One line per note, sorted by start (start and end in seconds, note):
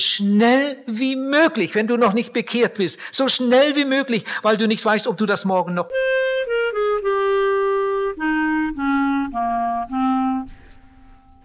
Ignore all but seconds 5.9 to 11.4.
5.90 6.47 C5
6.47 6.72 A#4
6.72 7.00 G#4
7.01 8.15 G4
8.16 8.73 D#4
8.73 9.30 C#4
9.31 9.87 A#3
9.88 10.45 C4